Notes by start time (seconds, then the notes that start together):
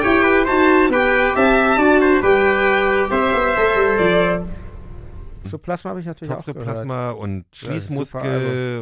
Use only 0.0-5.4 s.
0.00 E4 G4 C#5 G5
0.23 B4
0.44 D#4 F#4 C5 A5
0.88 B3 G4 B4 G5
1.35 C4 E5 A5
1.76 D4 F#4 D5
2.01 C5
2.21 G3 G4 B4 G5
3.10 C4 C5 E5
3.33 B3
3.56 A3 A4
3.75 G3
3.97 F3 D5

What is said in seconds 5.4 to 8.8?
Toxoplasma habe ich natürlich auch gehört. Toxoplasma und Ja, Schließmuskel.